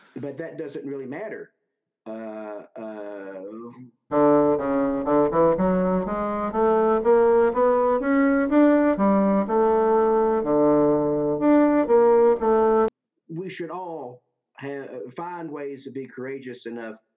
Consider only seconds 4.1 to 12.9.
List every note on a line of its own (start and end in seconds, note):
4.10 4.57 D3
4.57 5.04 C#3
5.04 5.29 D3
5.31 5.55 E3
5.57 6.05 F#3
6.05 6.52 G#3
6.52 7.00 A3
7.03 7.52 A#3
7.53 8.00 B3
8.00 8.48 C#4
8.49 8.97 D4
8.97 9.46 G3
9.47 10.43 A3
10.43 11.39 D3
11.39 11.87 D4
11.87 12.36 A#3
12.39 12.88 A3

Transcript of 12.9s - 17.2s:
we should all have, find ways to be courageous enough